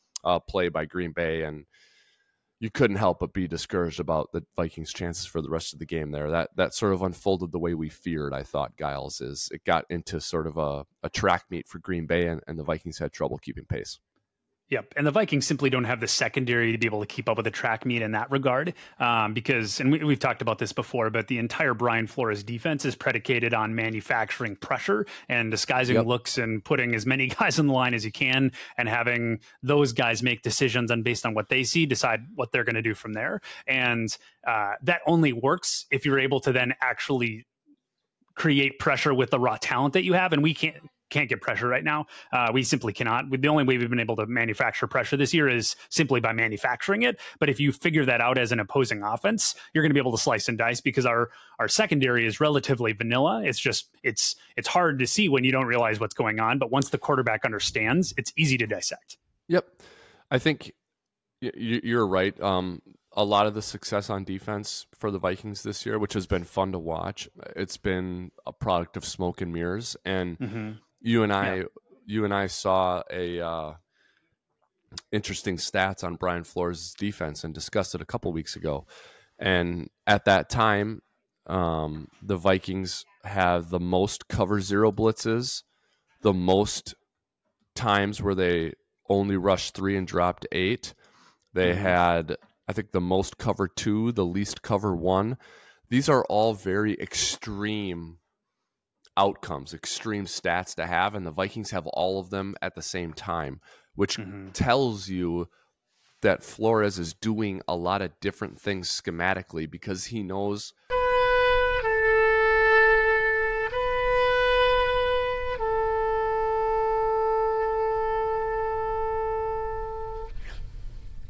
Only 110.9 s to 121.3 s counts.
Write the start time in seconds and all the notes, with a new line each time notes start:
110.90 B4
111.82 A4
113.72 B4
115.58 A4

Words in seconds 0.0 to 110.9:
uh, play by Green Bay. And you couldn't help but be discouraged about the Vikings' chances for the rest of the game there. That that sort of unfolded the way we feared, I thought, Giles, is it got into sort of a, a track meet for Green Bay and, and the Vikings had trouble keeping pace. Yep, and the Vikings simply don't have the secondary to be able to keep up with the track meet in that regard, um, because and we, have talked about this before, but the entire Brian Flores defense is predicated on manufacturing pressure and disguising yep. looks and putting as many guys on the line as you can, and having those guys make decisions and based on what they see, decide what they're going to do from there, and uh, that only works if you're able to then actually create pressure with the raw talent that you have, and we can't can't get pressure right now. Uh, we simply cannot. The only way we've been able to manufacture pressure this year is simply by manufacturing it. But if you figure that out as an opposing offense, you're going to be able to slice and dice because our our secondary is relatively vanilla. It's just it's it's hard to see when you don't realize what's going on. But once the quarterback understands, it's easy to dissect. Yep, I think you're right. Um, a lot of the success on defense for the Vikings this year, which has been fun to watch, it's been a product of smoke and mirrors and. Mm-hmm you and I, yeah. you and I saw a uh, interesting stats on Brian Flores' defense and discussed it a couple weeks ago. And at that time, um, the Vikings have the most cover zero blitzes, the most times where they only rushed three and dropped eight. They mm-hmm. had, I think, the most cover two, the least cover one. These are all very extreme outcomes, extreme stats to have, and the Vikings have all of them at the same time, which mm-hmm. tells you that Flores is doing a lot of different things schematically because he knows